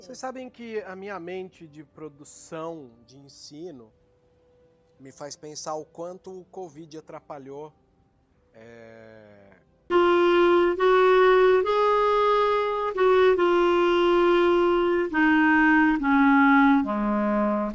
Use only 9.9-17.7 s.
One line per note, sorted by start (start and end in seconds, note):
9.90 10.77 F4
10.77 11.63 F#4
11.63 12.93 G#4
12.94 13.36 F#4
13.36 15.10 F4
15.11 15.98 D#4
15.99 16.84 C#4
16.84 17.71 G#3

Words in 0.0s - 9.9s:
Vocês sabem que a minha mente de produção de ensino me faz pensar o quanto o Covid atrapalhou é,